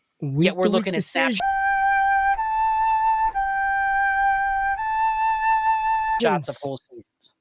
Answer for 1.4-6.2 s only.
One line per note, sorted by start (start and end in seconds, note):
1.40 2.35 G5
2.36 3.31 A5
3.33 4.76 G5
4.76 6.19 A5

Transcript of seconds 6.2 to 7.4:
snapshots of whole seasons.